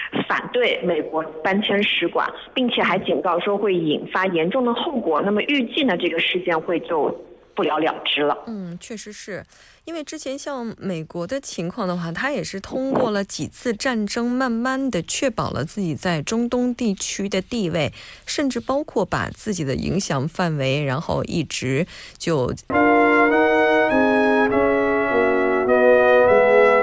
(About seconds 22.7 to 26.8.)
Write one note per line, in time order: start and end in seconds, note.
22.70 23.30 D4
22.70 23.29 F4
22.70 23.91 A#4
22.70 23.31 F5
23.29 24.48 D#4
23.29 23.89 D#4
23.29 23.89 F#5
23.89 24.50 C4
23.89 25.09 G#4
23.89 24.49 G#5
24.49 25.67 C#4
24.49 25.11 C#4
24.49 25.67 E5
25.09 25.65 A#3
25.09 26.26 F#4
25.65 26.25 B3
25.65 26.83 B3
25.65 26.27 D#5
26.26 26.83 G#3
26.26 26.83 G#4
26.26 26.83 E5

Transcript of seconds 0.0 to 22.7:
反对美国搬迁使馆，并且还警告说会引发严重的后果。那么预计呢，这个事件会就不了了之了。嗯，确实是。因为之前像美国的情况的话，他也是通过了几次战争，慢慢的确保了自己在中东地区的地位，甚至包括把自己的影响范围，然后一直就